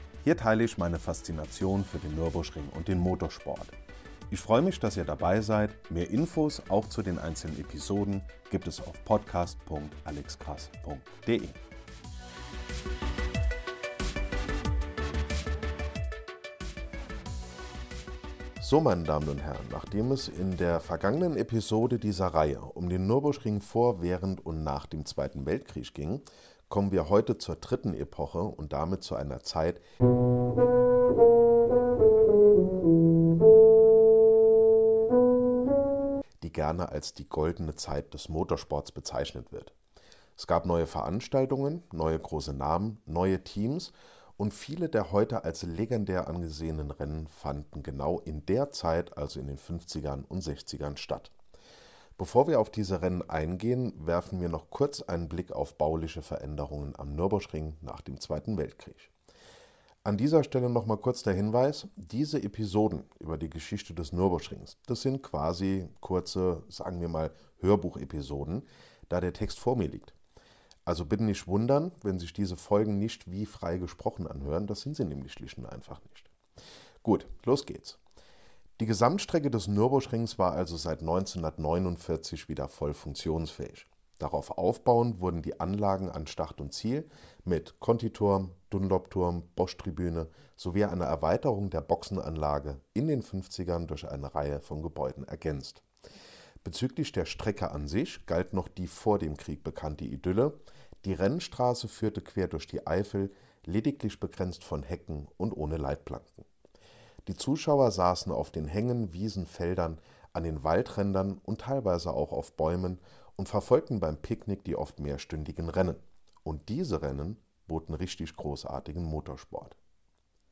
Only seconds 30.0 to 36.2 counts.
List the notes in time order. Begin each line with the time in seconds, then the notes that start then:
30.00 B2
30.57 B3
31.17 A#3
31.69 B3
31.98 A3
32.27 G#3
32.54 F#3
32.82 E3
33.40 A3
35.09 B3
35.66 C#4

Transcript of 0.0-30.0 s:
Hier teile ich meine Faszination für den Nürburgring und den Motorsport. Ich freue mich, dass ihr dabei seid. Mehr Infos auch zu den einzelnen Episoden gibt es auf podcast.alexkrass.de. So, meine Damen und Herren, nachdem es in der vergangenen Episode dieser Reihe um den Nürburgring vor, während und nach dem Zweiten Weltkrieg ging, kommen wir heute zur dritten Epoche und damit zu einer Zeit,